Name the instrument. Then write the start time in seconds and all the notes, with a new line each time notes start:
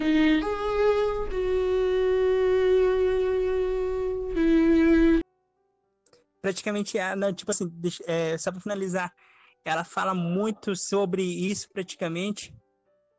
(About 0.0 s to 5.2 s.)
viola
0.00 D#4
0.41 G#4
1.31 F#4
4.35 E4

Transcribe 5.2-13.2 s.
Praticamente é, não, tipo assim, deixa, é, só pra finalizar, ela fala muito sobre isso praticamente.